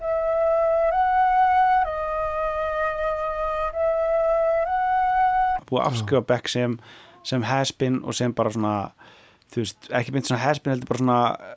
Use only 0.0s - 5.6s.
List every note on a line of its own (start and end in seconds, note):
0.00 0.91 E5
0.91 1.84 F#5
1.84 3.72 D#5
3.72 4.65 E5
4.65 5.59 F#5